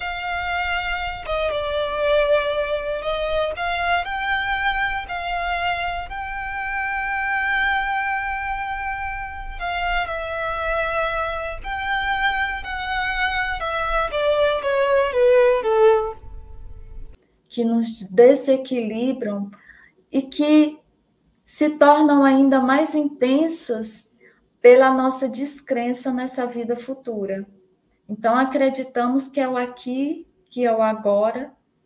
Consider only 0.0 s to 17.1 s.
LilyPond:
\new Staff \with { instrumentName = "violin" } { \time 4/4 \tempo 4 = 119 f''2~ f''8 dis''8 d''4~ | d''2 dis''4 f''4 | g''2 f''2 | g''1~ |
g''2. f''4 | e''2. g''4~ | g''4 fis''2 e''4 | d''4 cis''4 b'4 a'4 | }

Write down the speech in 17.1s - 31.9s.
que nos desequilibram e que se tornam ainda mais intensas pela nossa descrença nessa vida futura. Então, acreditamos que é o aqui, que é o agora,